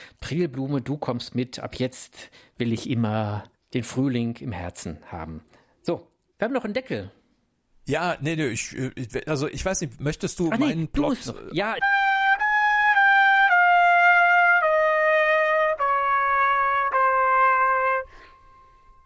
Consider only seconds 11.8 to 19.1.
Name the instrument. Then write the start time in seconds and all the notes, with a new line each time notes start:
trumpet
11.80 G5
12.39 G#5
12.95 G5
13.49 F5
14.61 D#5
15.78 C#5
16.92 C5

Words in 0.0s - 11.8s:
Prilblume, du kommst mit, ab jetzt will ich immer den Frühling im Herzen haben. So, wir haben noch einen Deckel. Ja, nee, nee, ich, also ich weiß nicht, möchtest du Ach, nee, meinen Plot? Ja,